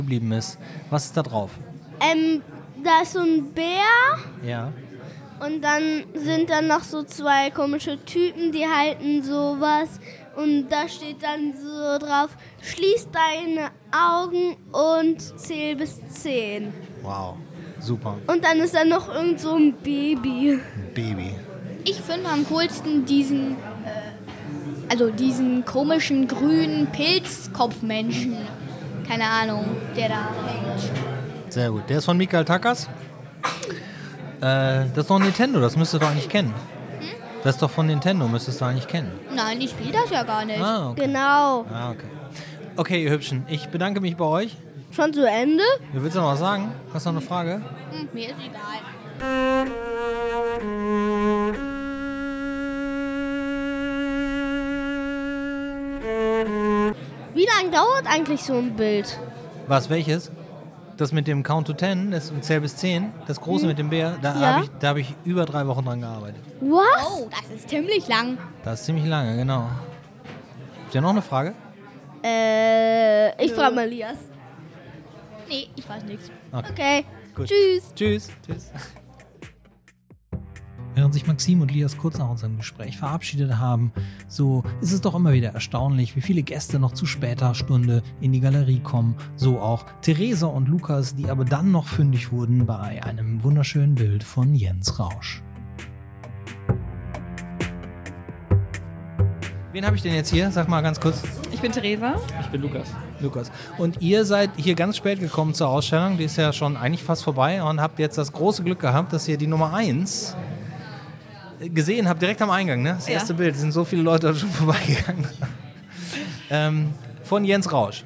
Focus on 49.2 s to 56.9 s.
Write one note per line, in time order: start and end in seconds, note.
49.20 49.66 C4
49.66 50.60 A#3
50.61 51.54 G#3
51.55 56.01 C#4
56.02 56.46 A3
56.46 56.93 G#3